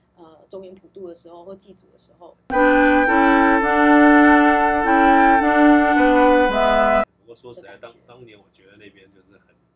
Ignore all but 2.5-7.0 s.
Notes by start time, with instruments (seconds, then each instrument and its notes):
2.50 bassoon B3, clarinet D4, oboe B4, flute G5
3.06 bassoon C#4, clarinet E4, oboe A4
3.61 bassoon D4, clarinet D4, flute F#5
4.82 bassoon C#4, clarinet E4, flute G5
5.39 clarinet D4, bassoon D4, flute F#5
5.96 bassoon B3, oboe B4
6.48 bassoon G#3, clarinet B3, flute E5